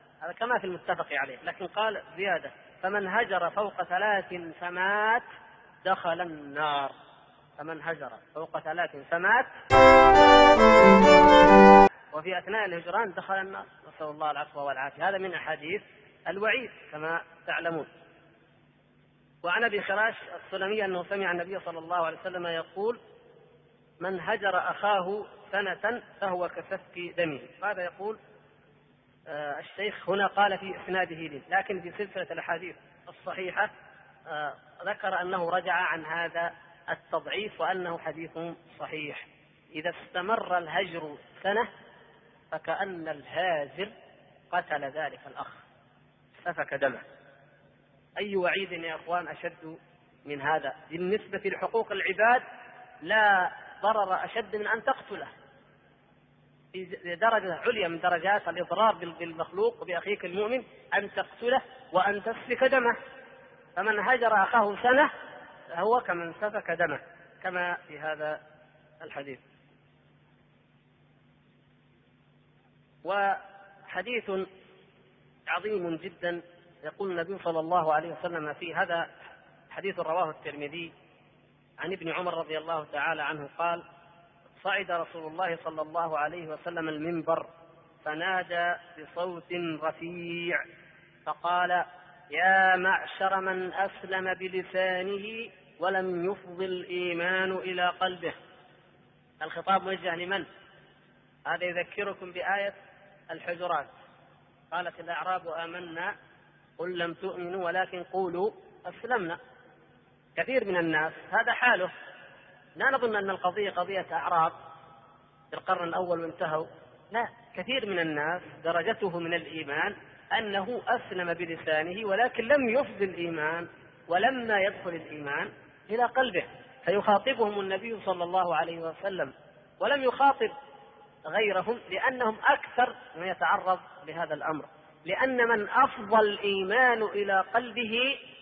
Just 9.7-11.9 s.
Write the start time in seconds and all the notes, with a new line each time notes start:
9.70 C4 E4 G4 C5
10.13 B3 D4 D5
10.56 A3 E4 A4 C5
10.80 G3
11.02 F#3 D4 D5
11.28 C5
11.45 G3 G4 B4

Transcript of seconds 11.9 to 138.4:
وفي أثناء الهجران دخل النار نسأل الله العفو والعافية. هذا من أحاديث الوعيد كما تعلمون. وعن أبي خراش السلمي أنه سمع النبي صلى الله عليه وسلم يقول من هجر أخاه سنة فهو كسفك دمه. هذا يقول؟ آه الشيخ هنا قال في إسناده لي لكن في سلسلة الأحاديث الصحيحة آه ذكر أنه رجع عن هذا التضعيف وأنه حديث صحيح. إذا استمر الهجر سنة فكأن الهاجر قتل ذلك الأخ سفك دمه. أي وعيد يا أخوان أشد من هذا؟ بالنسبة لحقوق العباد لا ضرر أشد من أن تقتله. في درجة عليا من درجات الإضرار بالمخلوق وبأخيك المؤمن أن تقتله وأن تسفك دمه. فمن هجر أخاه سنة فهو كمن سفك دمه كما في هذا الحديث. وحديث عظيم جدا يقول النبي صلى الله عليه وسلم في هذا حديث رواه الترمذي عن ابن عمر رضي الله تعالى عنه قال صعد رسول الله صلى الله عليه وسلم المنبر فنادى بصوت رفيع فقال يا معشر من أسلم بلسانه ولم يفض الإيمان إلى قلبه. الخطاب موجه لمن؟ هذا يذكركم بآية الحجرات قالت الأعراب آمنا قل لم تؤمنوا ولكن قولوا أسلمنا. كثير من الناس هذا حاله. لا نظن أن القضية قضية أعراض في القرن الأول وانتهوا. لا كثير من الناس درجته من الإيمان أنه أسلم بلسانه ولكن لم يفض الإيمان ولما يدخل الإيمان إلى قلبه. فيخاطبهم النبي صلى الله عليه وسلم ولم يخاطب غيرهم لأنهم أكثر من يتعرض لهذا الأمر. لأن من أفضى الإيمان إلى قلبه